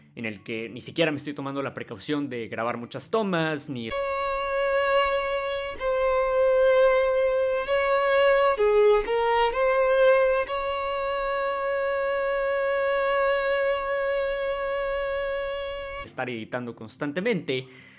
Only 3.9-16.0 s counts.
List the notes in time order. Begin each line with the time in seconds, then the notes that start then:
3.90 C#5
5.79 C5
7.66 C#5
8.57 G#4
9.06 A#4
9.52 C5
10.47 C#5